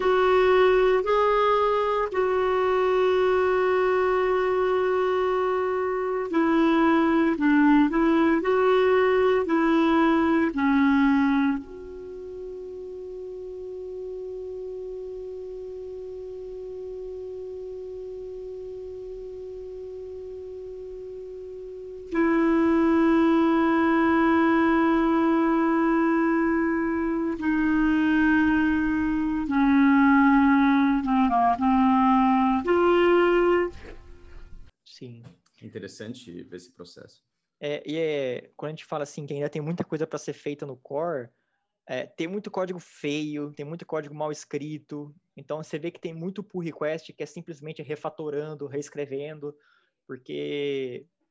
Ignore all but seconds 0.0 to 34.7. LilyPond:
\new Staff \with { instrumentName = "clarinet" } { \time 4/4 \tempo 4 = 57 fis'4 gis'4 fis'2~ | fis'2 e'4 d'8 e'8 | fis'4 e'4 cis'4 fis'4~ | fis'1~ |
fis'1~ | fis'4 e'2.~ | e'2 dis'2 | cis'4. c'16 ais16 c'4 f'4 | }